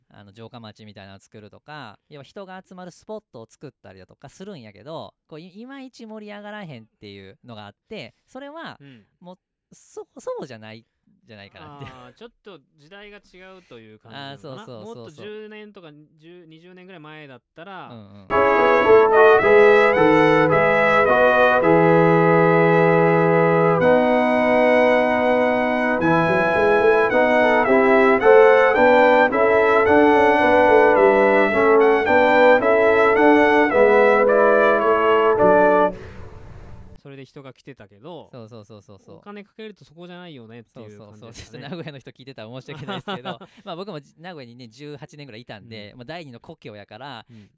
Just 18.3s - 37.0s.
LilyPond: <<
  \new Staff \with { instrumentName = "trumpet" } { \time 4/4 \tempo 4 = 109 cis''4. dis''8 e''4 fis''4 | e''4 dis''4 e''2~ | e''2 fis''2~ | fis''2 gis''2 |
fis''4 e''4 fis''4 g''4 | e''4 fis''2 e''4~ | e''8 fis''8 g''4 e''4 fis''4 | e''4 d''4 cis''4 d''4 | }
  \new Staff \with { instrumentName = "horn" } { \time 4/4 gis'4 a'4 b'2~ | b'1~ | b'1~ | b'1~ |
b'8 a'8 g'4 c''4 b'4 | a'2 b'2 | a'4 b'4 a'2 | b'2 a'2 | }
  \new Staff \with { instrumentName = "trombone" } { \time 4/4 e'4. fis'8 gis'4 a'4 | gis'4 fis'4 gis'2~ | gis'2 dis'2~ | dis'2 e'2 |
dis'4 e'4 a'4 d'4 | e'4 d'2. | cis'4 d'4 e'4 d'4 | b4 e'2 d'4 | }
  \new Staff \with { instrumentName = "tuba" } { \time 4/4 cis'8 b8 a4 gis4 dis4 | gis4 b4 e2~ | e2 b2~ | b2 e8 fis8 gis8 a8 |
b4 c'4 a4 b4 | cis'4 d'8 cis'8 b8 a8 g4 | a4 b4 cis'4 d'4 | gis2 a4 fis4 | }
>>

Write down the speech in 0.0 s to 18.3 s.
あの城下町みたいなのを作るとか要は人が集まるスポットを作ったりだとかするんやけどこういいまいち盛り上がらへんっていうのがあってそれはうん。そそうじゃないじゃないかなって。あーちょっと時代が違うという感じあそうそうそうそう。もっと10年とか10 20年ぐらい前だったら、うんうん。